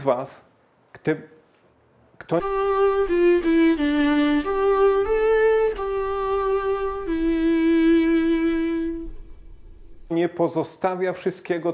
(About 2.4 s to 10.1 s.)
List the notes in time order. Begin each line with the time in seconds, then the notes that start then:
2.40 G4
3.08 F4
3.43 E4
3.77 D4
4.44 G4
5.05 A4
5.77 G4
7.06 E4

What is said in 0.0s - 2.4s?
z was, kto,